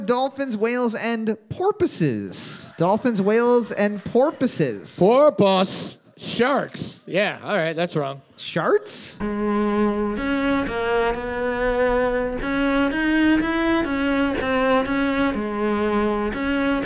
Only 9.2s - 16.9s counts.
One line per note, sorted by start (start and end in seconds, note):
9.20 10.17 G#3
10.17 10.66 C#4
10.67 11.14 A#3
11.14 12.37 B3
12.41 12.91 C#4
12.91 13.40 D#4
13.40 13.85 E4
13.85 14.34 C#4
14.41 14.85 C4
14.85 15.34 C#4
15.34 16.32 G#3
16.33 16.83 C#4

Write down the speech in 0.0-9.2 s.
dolphins, whales, and porpoises. Dolphins, whales, and porpoises. Porpoise. Sharks. Yeah. All right. That's wrong. Sharks?